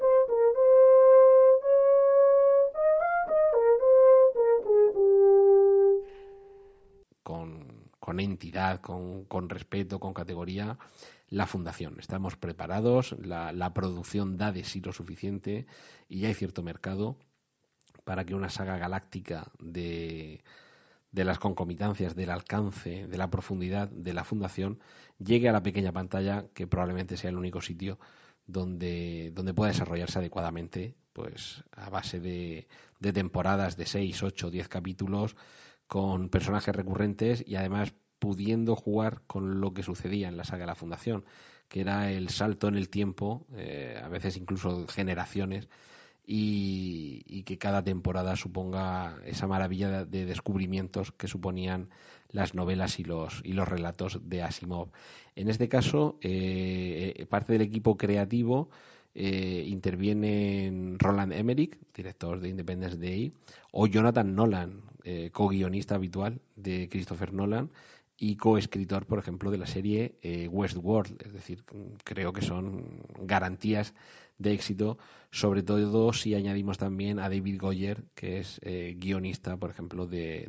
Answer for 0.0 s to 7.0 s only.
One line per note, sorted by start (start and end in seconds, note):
0.00 0.27 C5
0.28 0.54 A#4
0.54 1.61 C5
1.61 2.70 C#5
2.74 3.00 D#5
3.00 3.27 F5
3.28 3.53 D#5
3.53 3.79 A#4
3.79 4.34 C5
4.35 4.62 A#4
4.65 4.92 G#4
4.94 6.03 G4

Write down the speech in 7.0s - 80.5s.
con, entidad, con, con, respeto, con categoría, la fundación. Estamos preparados, la, la producción da de sí lo suficiente y ya hay cierto mercado para que una saga galáctica de, de las concomitancias, del alcance, de la profundidad de la fundación, llegue a la pequeña pantalla, que probablemente sea el único sitio donde, donde pueda desarrollarse adecuadamente, pues a base de, temporadas de 6, 8, 10 capítulos, con personajes recurrentes y además pudiendo jugar con lo que sucedía en la saga de la Fundación, que era el salto en el tiempo, eh, a veces incluso generaciones, y, que cada temporada suponga esa maravilla de, descubrimientos que suponían las novelas y los, y los relatos de Asimov. En este caso, eh, eh, parte del equipo creativo eh, interviene Roland Emmerich, director de Independence Day, o Jonathan Nolan, co-guionista habitual de Christopher Nolan, y coescritor, por ejemplo, de la serie Westworld. Es decir, creo que son garantías de éxito, sobre todo si añadimos también a David Goyer, que es eh, guionista, por ejemplo, de,